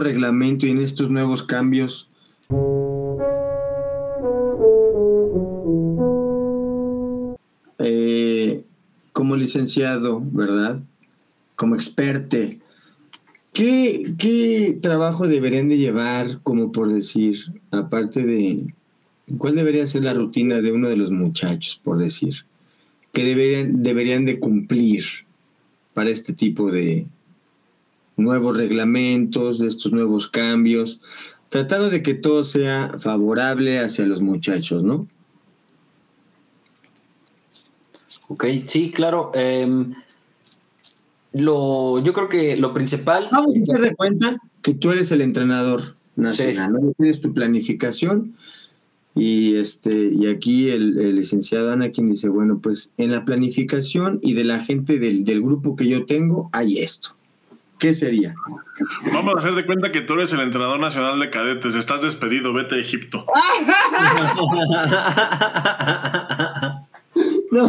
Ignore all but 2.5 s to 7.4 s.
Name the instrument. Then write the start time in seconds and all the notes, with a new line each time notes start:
tuba
2.50 C#3
3.17 C#4
4.22 B3
4.59 A3
4.93 G#3
5.33 F#3
5.64 E3
5.97 B3